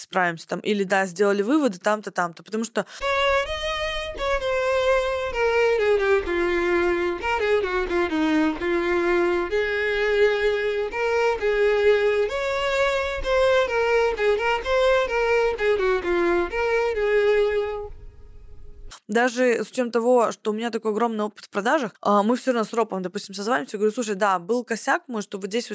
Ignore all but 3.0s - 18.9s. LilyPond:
\new Staff \with { instrumentName = "violin" } { \time 4/4 \tempo 4 = 129 cis''4 dis''4. cis''8 c''4~ | c''4 ais'4 gis'8 g'8 f'4~ | f'4 ais'8 gis'8 fis'8 f'8 dis'4 | f'2 gis'2~ |
gis'4 ais'4 gis'2 | cis''2 c''4 ais'4 | gis'8 ais'8 c''4 ais'4 gis'8 fis'8 | f'4 ais'4 gis'2 | }